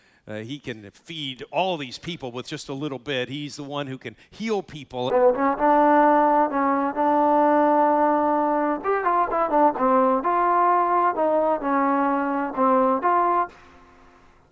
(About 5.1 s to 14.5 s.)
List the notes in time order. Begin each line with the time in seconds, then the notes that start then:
5.10 B3
5.34 C#4
5.58 D4
6.50 C#4
6.94 D4
8.84 G4
9.04 F4
9.30 E4
9.49 D4
9.78 C4
10.23 F4
11.15 D#4
11.60 C#4
12.55 C4
13.01 F4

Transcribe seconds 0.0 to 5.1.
Uh, he can feed all these people with just a little bit. He's the one who can heal people.